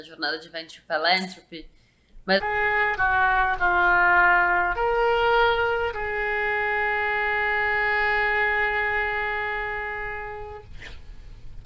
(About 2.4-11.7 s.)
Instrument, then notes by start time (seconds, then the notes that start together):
oboe
2.40 G#4
2.97 F#4
3.59 F4
4.75 A#4
5.93 G#4